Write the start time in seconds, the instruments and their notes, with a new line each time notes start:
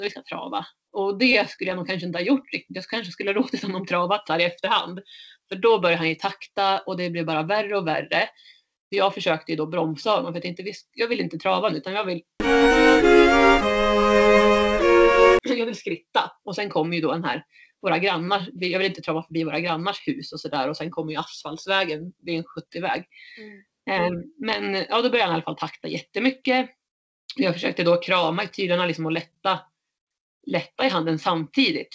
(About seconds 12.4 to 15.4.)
12.40 cello A#3, viola C#4, violin A#4 F#5
12.69 cello C4, viola D#4
13.00 cello C#4, viola F4, violin G#4 F5
13.29 viola G4, violin A#4
13.58 cello G#3, viola G#4, violin C5 D#5
14.79 cello A#3, viola F4, violin A#4 C#5
15.13 viola F#4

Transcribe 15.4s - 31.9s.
jag vill skritta. Och sen kom ju då den här våra grannar, jag vill inte trava förbi våra grannars hus och sådär och sen kommer ju asfaltsvägen, det är en 70-väg. Mm. Ehm, men ja, då började han i alla fall takta jättemycket. Jag försökte då krama i tyglarna liksom och lätta, lätta i handen samtidigt.